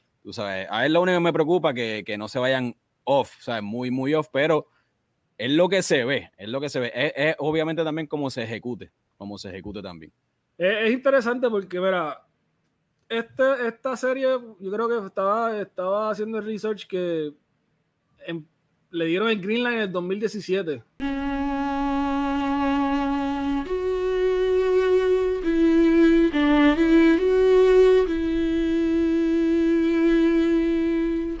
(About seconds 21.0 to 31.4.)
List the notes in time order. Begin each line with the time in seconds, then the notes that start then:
21.00 C#4
23.66 F#4
25.43 E4
26.32 D4
26.76 E4
27.18 F#4
28.06 E4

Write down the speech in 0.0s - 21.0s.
tú sabes, a él lo único que me preocupa que, que no se vayan off, o sea, muy, muy off, pero es lo que se ve, es lo que se ve, es, es obviamente también cómo se ejecute, cómo se ejecute también. Es, es interesante porque, mira, este, esta serie, yo creo que estaba, estaba haciendo el research que em- le dieron el Greenland en el 2017.